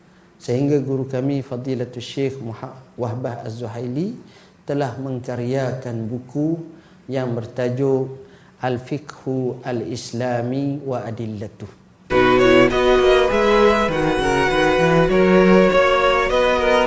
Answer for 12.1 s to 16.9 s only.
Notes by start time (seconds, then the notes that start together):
12.10 B2 D#4 F#4 B4
12.38 E4 C#5
12.70 B3 F#4 B4 D#5
12.99 A#3
13.28 G#3 G#4 E5
13.88 D#3 F#4 F#5
14.18 C#3 A#4
14.49 D#3 B4
14.79 E3
15.09 F#3 A#4 C#5
15.70 A#3 C#5
16.29 B3 B4 D#5
16.58 A#4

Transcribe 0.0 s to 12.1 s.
Sehingga guru kami Fadilatul Syekh Wahbah Az-Zuhaili telah mengkaryakan buku yang bertajuk Al-Fiqhu Al-Islami wa Adillatuh.